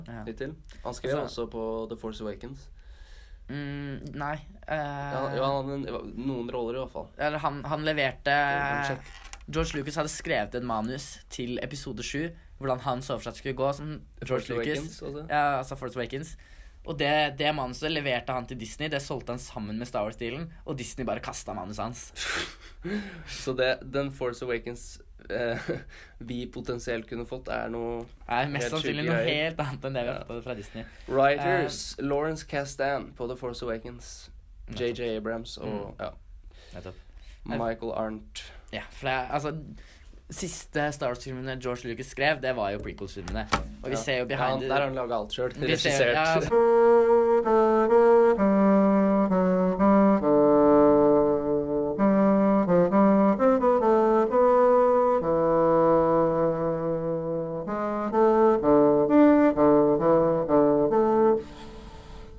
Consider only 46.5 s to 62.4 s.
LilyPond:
\new Staff \with { instrumentName = "bassoon" } { \time 4/4 \tempo 4 = 129 ais2 a4 ais4 | g2 fis4 g4 | d2.~ d8. g16~ | g4~ g16 f8 g4 c'8 b8 a16~ |
a8. b2 e4~ e16~ | e1 | gis4 a4 d4 d'4 | d4 e4 d4 a4 | }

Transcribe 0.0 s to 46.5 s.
Mm. Ja. hittil. Han skrev Altså- også på The Force Awakens. Mm, nei uh, Ja, ja, han hadde noen roller, i hvert fall. Eller han, han leverte George Lucas hadde skrevet et manus til episode 7, hvordan han så for seg skulle gå. Som The George Force Lucas Awakens. Ja, altså Force Awakens. Og det, det manuset leverte han til Disney. Det solgte han sammen med Star Wars-stilen. Og Disney bare kasta manuset hans. Så det, den Force Awakens eh, vi potensielt kunne fått, er noe er mest sannsynlig noe helt annet enn det vi har fått fra Disney. Writers Lawrence Castan på The Force Awakens. JJ Abrams og Mm. ja, Michael Arndt. Ja, for det, altså Siste Star Wars-filmene George Lucas skrev, det var jo prequels-filmene. Og vi Ja. ser jo behind ja, Der har han laga alt sjøl. vi ser, ja, altså,